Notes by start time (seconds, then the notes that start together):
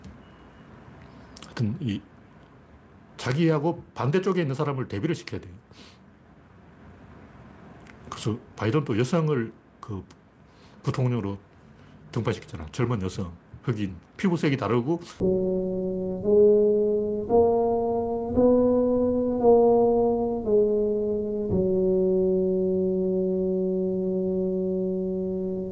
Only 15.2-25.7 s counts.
15.20 F#3
16.23 G#3
17.29 A#3
18.35 B3
19.40 A#3
20.44 G#3
21.51 F#3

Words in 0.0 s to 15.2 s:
하여튼 이 자기하고 반대쪽에 있는 사람을 대비를 시켜야 돼요. 그래서 바이든도 여성을 그 부통령으로 등판시켰잖아. 젊은 여성, 흑인, 피부색이 다르고